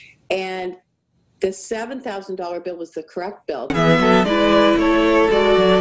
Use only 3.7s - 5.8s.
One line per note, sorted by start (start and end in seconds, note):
3.70 3.99 E3
3.70 4.25 B3
3.70 3.96 G#4
3.70 4.24 E5
3.99 4.23 F#3
3.99 4.26 A4
4.23 4.75 G#3
4.23 5.28 E4
4.23 4.79 B4
4.23 4.76 D5
4.76 5.28 A3
4.76 5.80 A4
4.76 5.30 C#5
5.29 5.55 G#3
5.29 5.80 F#4
5.29 5.80 D5
5.57 5.80 F#3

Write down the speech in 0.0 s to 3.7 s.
And the $7,000 bill was the correct bill.